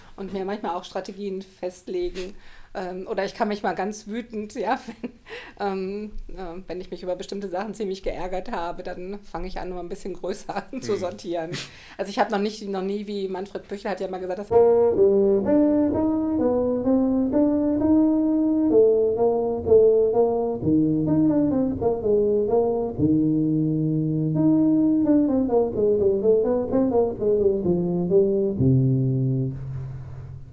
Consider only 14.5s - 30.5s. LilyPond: \new Staff \with { instrumentName = "tuba" } { \time 4/4 \tempo 4 = 128 ais4 g4 d'4 dis'4 | b4 c'4 d'4 dis'4~ | dis'4 a4 ais4 a4 | ais4 dis4 dis'8 d'8 c'8 ais8 |
gis4 ais4 dis2~ | dis4 dis'4. d'8 c'8 ais8 | gis8 g8 a8 b8 c'8 ais8 gis8 g8 | f4 g4 c2 | }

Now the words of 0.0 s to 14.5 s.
und mir manchmal auch Strategien festlegen. Ähm, oder ich kann mich mal ganz wütend, ja, wenn, ähm, äh, wenn ich mich über bestimmte Sachen ziemlich geärgert habe, dann fange ich an, nur ein bisschen größer mhm. zu sortieren. Also ich habe noch nicht, noch nie, wie Manfred Büchler hat ja mal gesagt, dass